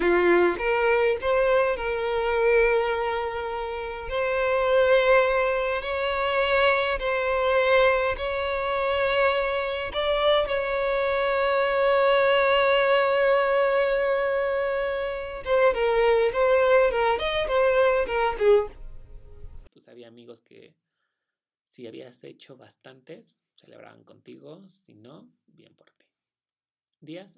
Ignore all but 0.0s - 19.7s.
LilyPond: \new Staff \with { instrumentName = "violin" } { \time 4/4 \tempo 4 = 103 f'4 ais'4 c''4 ais'4~ | ais'2. c''4~ | c''2 cis''2 | c''2 cis''2~ |
cis''4 d''4 cis''2~ | cis''1~ | cis''2~ cis''8 c''8 ais'4 | c''4 ais'8 dis''8 c''4 ais'8 gis'8 | }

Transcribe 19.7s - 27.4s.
pues había amigos que si habías hecho bastantes, celebraban contigo, si no, bien por ti. Días